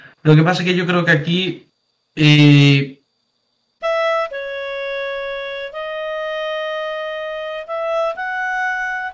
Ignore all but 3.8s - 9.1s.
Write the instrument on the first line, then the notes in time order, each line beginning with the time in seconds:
clarinet
3.82 E5
4.30 C#5
5.72 D#5
7.66 E5
8.15 F#5